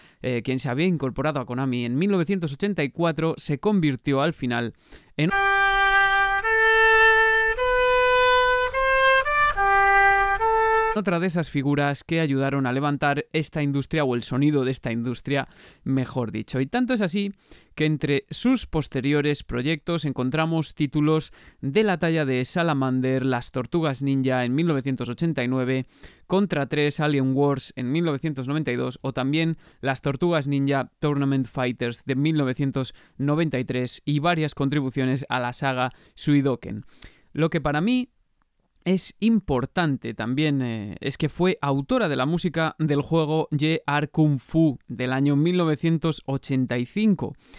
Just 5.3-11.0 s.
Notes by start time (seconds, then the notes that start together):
5.30 G4
6.43 A4
7.57 B4
8.72 C5
9.24 D5
9.55 G4
10.39 A4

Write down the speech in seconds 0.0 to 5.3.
eh, quien se había incorporado a Konami en 1984, se convirtió al final en